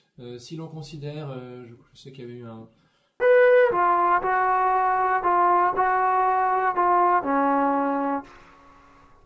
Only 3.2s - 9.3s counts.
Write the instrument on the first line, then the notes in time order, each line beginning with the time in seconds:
trombone
3.20 B4
3.71 F4
4.22 F#4
5.23 F4
5.76 F#4
6.75 F4
7.23 C#4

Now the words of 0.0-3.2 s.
si l'on considère, je, sais qu'il y avait eu un